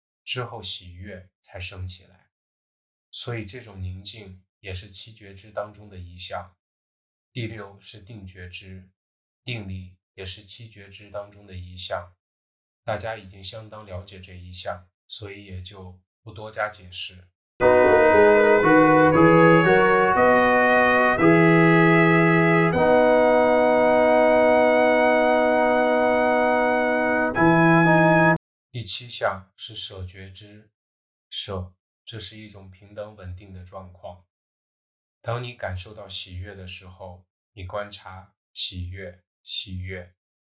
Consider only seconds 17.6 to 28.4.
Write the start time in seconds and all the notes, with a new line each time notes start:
17.60 B3 D#4 F#4 B4
17.87 A#3
18.12 G#3 G#4
18.35 A#4
18.61 D#3 F#4 B4
19.11 E3 G#4 C#5
19.64 F#3 F#4 A#4
20.15 B3 B4 D#5
21.17 E3 G#4 E5
22.72 B3 D#4 F#5
27.34 E3 E4 G#5
27.85 D#4